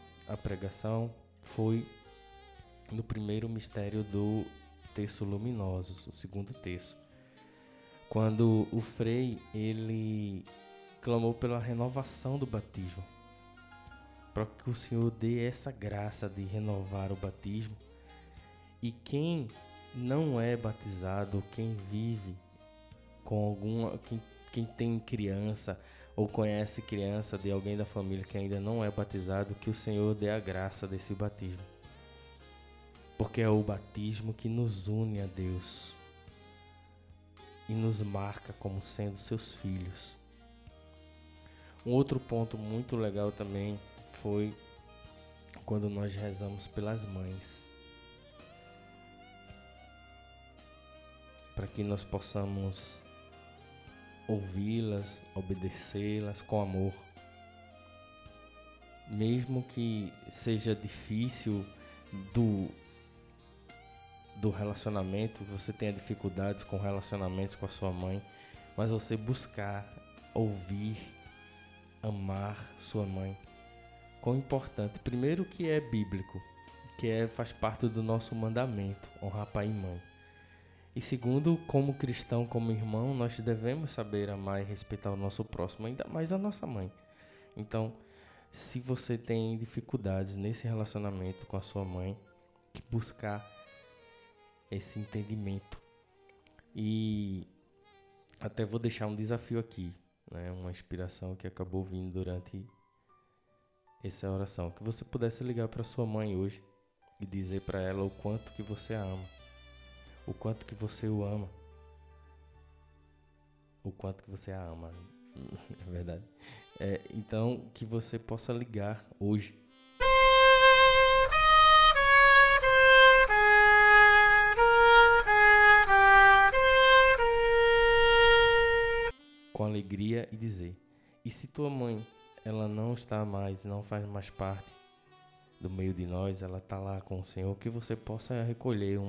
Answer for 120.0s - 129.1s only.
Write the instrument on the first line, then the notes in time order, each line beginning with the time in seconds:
oboe
120.00 C5
121.31 D#5
121.94 C#5
122.61 C5
123.28 G#4
124.56 A#4
125.26 G#4
125.86 G4
126.52 C5
127.18 A#4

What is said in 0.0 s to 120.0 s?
a pregação foi no primeiro mistério do Terço Luminosos, o segundo terço quando o Frei ele clamou pela renovação do batismo, para que o Senhor dê essa graça de renovar o batismo. E quem não é batizado, quem vive com alguma, quem, quem tem criança ou conhece criança de alguém da família que ainda não é batizado, que o Senhor dê a graça desse batismo. Porque é o batismo que nos une a Deus e nos marca como sendo seus filhos. Um outro ponto muito legal também foi quando nós rezamos pelas mães. Para que nós possamos ouvi-las, obedecê-las com amor. Mesmo que seja difícil do do relacionamento, você tenha dificuldades com relacionamentos com a sua mãe, mas você buscar ouvir, amar sua mãe. Quão importante, primeiro que é bíblico, que é faz parte do nosso mandamento, honrar pai e mãe. E segundo, como cristão, como irmão, nós devemos saber amar e respeitar o nosso próximo, ainda mais a nossa mãe. Então, se você tem dificuldades nesse relacionamento com a sua mãe, que buscar esse entendimento. E até vou deixar um desafio aqui, né? uma inspiração que acabou vindo durante essa oração. Que você pudesse ligar para sua mãe hoje e dizer para ela o quanto que você a ama, o quanto que você o ama, o quanto que você a ama. É verdade. É, então, que você possa ligar hoje